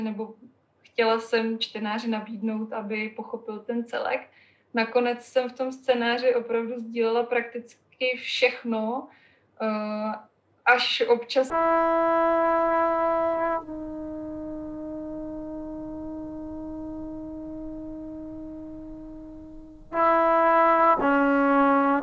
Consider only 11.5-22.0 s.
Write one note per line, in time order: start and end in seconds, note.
11.50 13.61 E4
13.61 19.92 D#4
19.92 20.97 E4
21.00 22.03 C#4